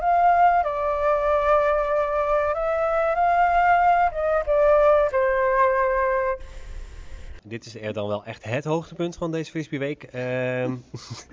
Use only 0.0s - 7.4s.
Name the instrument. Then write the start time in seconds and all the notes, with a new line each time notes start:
flute
0.00 F5
0.63 D5
2.54 E5
3.15 F5
4.11 D#5
4.46 D5
5.12 C5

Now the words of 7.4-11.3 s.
Dit is er dan wel echt het hoogtepunt van deze Frisbee Week. Uh,